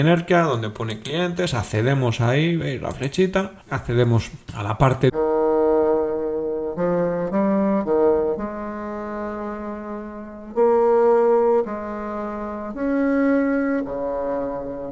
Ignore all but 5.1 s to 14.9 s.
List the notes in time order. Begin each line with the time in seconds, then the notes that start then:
5.12 D#3
6.76 F3
7.31 G3
7.84 D#3
8.36 G#3
10.54 A#3
11.65 G#3
12.74 C#4
13.85 C#3